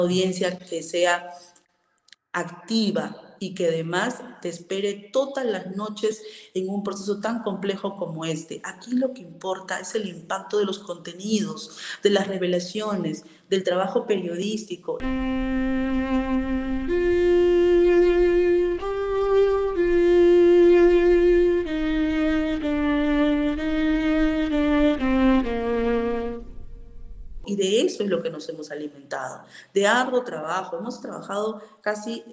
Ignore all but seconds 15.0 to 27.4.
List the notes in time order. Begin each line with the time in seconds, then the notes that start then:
15.00 C4
16.88 F4
18.80 G4
19.75 F4
21.65 D#4
22.61 D4
23.57 D#4
24.50 D4
24.99 C4
25.44 A#3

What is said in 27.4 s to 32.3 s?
y de eso es lo que nos hemos alimentado, de arduo trabajo. Hemos trabajado casi